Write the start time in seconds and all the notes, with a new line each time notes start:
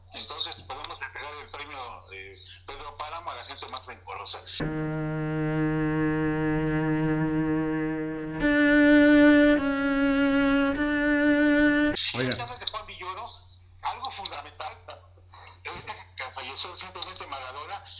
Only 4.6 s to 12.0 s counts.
4.60 D#3
8.40 D4
9.57 C#4
10.76 D4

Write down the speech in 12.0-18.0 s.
Y en de Juan Villoro, algo fundamental, que falleció recientemente Maradona,